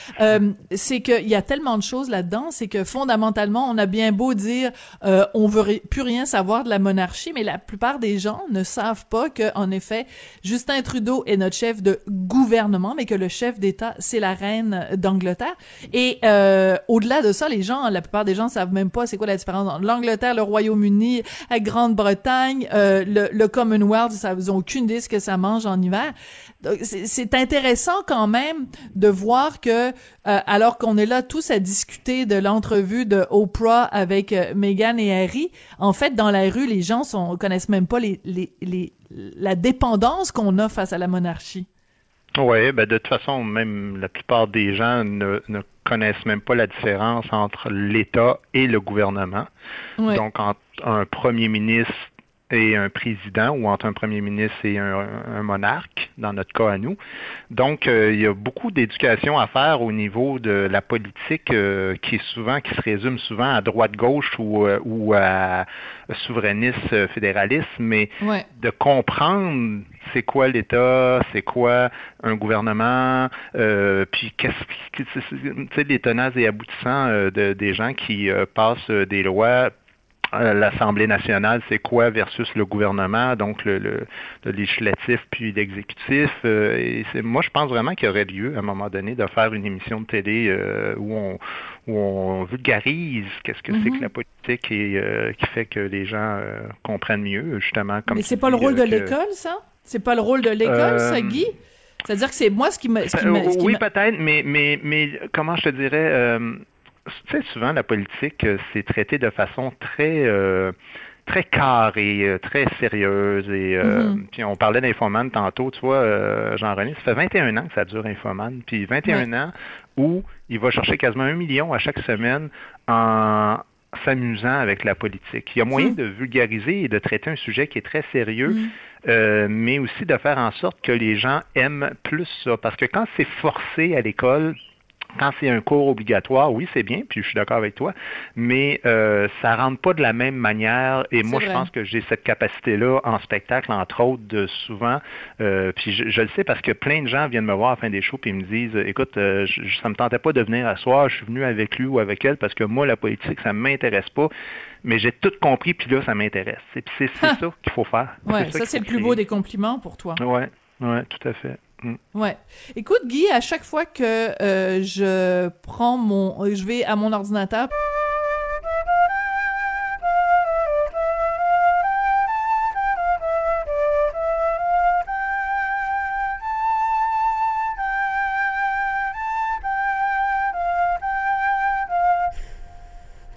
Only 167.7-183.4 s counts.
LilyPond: \new Staff \with { instrumentName = "flute" } { \time 4/4 \tempo 4 = 131 d''2 e''8 f''8 g''4~ | g''4 f''4 e''8 d''8 e''4 | f''4 g''4 a''4 g''8 f''8 | e''4 d''4 e''4 f''4 |
g''2. a''4~ | a''2 g''2~ | g''4 a''4 g''2 | f''4 g''2 f''4 | }